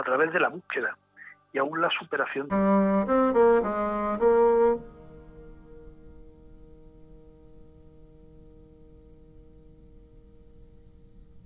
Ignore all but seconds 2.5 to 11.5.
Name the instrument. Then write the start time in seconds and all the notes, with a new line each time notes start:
bassoon
2.50 G3
3.06 C4
3.33 A#3
3.62 G#3
4.19 A#3
4.75 D#3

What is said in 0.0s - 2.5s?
través de la búsqueda y aún la superación